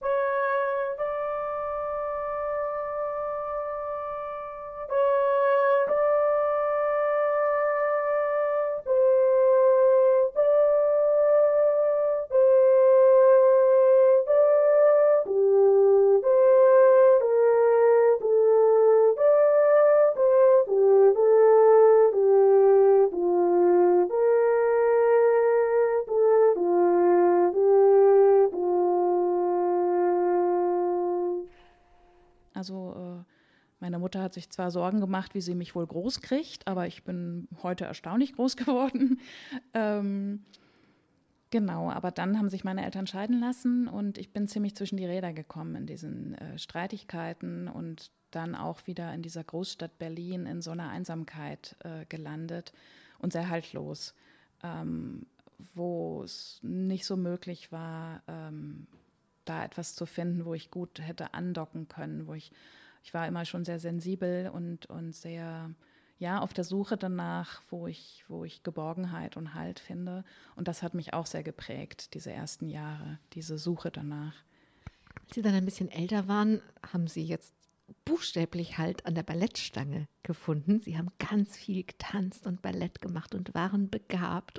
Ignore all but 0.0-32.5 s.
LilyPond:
\new Staff \with { instrumentName = "horn" } { \time 4/4 \tempo 4 = 61 cis''4 d''2.~ | d''4 cis''4 d''2~ | d''4 c''4. d''4.~ | d''8 c''2 d''4 g'8~ |
g'8 c''4 ais'4 a'4 d''8~ | d''8 c''8 g'8 a'4 g'4 f'8~ | f'8 ais'2 a'8 f'4 | g'4 f'2. | }